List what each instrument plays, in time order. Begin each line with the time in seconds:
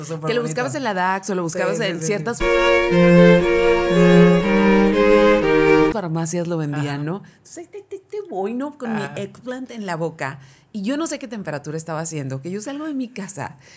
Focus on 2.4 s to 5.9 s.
2.40 cello A#3, viola F4, violin A#4 C#5
2.90 cello F3, violin C5
3.15 violin A4
3.40 cello A#3, violin A#4 C#5
3.89 cello F3, violin G#4
4.41 cello G3, viola D#4, violin A#4
4.92 cello G#3, violin G#4 C5
5.41 cello D#3, violin G4 A#4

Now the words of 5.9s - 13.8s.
farmacias lo vendían, Ajá. ¿no? Entonces te, te- te voy, ¿no? Con Ah. mi eggplant en la boca. Y yo no sé qué temperatura estaba haciendo, que yo salgo de mi casa